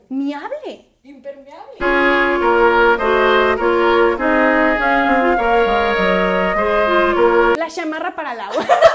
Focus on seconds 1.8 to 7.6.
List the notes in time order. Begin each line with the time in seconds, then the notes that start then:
1.80 C#4 F4 G#4 C#5
2.40 A#3 A#4
2.97 A3 F#4 C5 D#5
3.56 A#3 F4 A#4 C#5
4.17 C4 D#4 G#4 D#5
4.76 C#4 F5
5.06 C4
5.21 F4
5.37 A#3 A#4 C#5
5.65 G#3
5.94 F#3 D#5
6.54 G#3 G#4 C5
6.86 F4
7.13 A#3 A#4 C#5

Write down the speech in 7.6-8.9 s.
La chamarra para el agua.